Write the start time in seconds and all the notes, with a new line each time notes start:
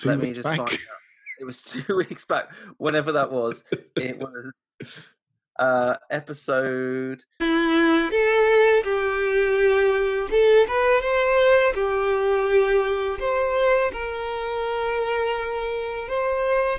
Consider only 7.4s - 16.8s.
7.40 E4
8.10 A4
8.83 G4
10.30 A4
10.67 B4
11.01 C5
11.74 G4
13.19 C5
13.92 A#4
16.08 C5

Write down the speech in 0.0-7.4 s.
Let me just back? find out. It was two weeks back. Whenever that was, it was uh, episode